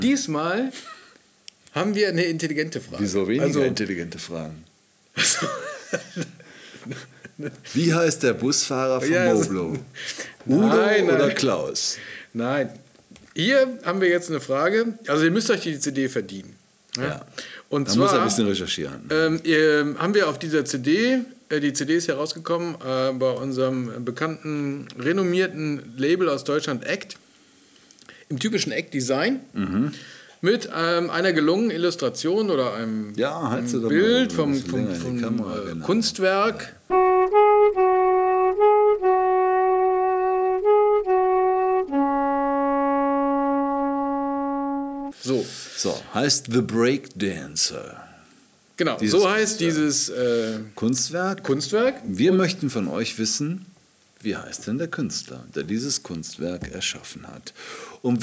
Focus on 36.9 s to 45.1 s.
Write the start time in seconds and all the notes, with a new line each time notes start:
36.90 F#4
37.30 G#4
37.72 F#4
38.55 G#4
38.97 F#4
40.61 G#4
41.02 F#4
41.84 C#4